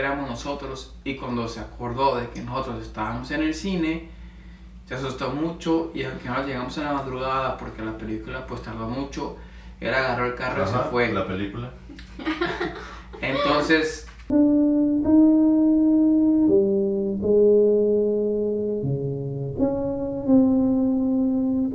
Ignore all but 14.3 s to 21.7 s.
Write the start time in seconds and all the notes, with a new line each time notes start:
14.30 D4
15.04 D#4
16.48 G3
17.22 G#3
18.82 C#3
19.59 C#4
20.26 C4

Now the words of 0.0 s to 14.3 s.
éramos nosotros y cuando se acordó de que nosotros estábamos en el cine, se asustó mucho y aunque no llegamos en la madrugada porque la película pues tardó mucho, él agarró el carro y Ajá, se fue. La película. Entonces,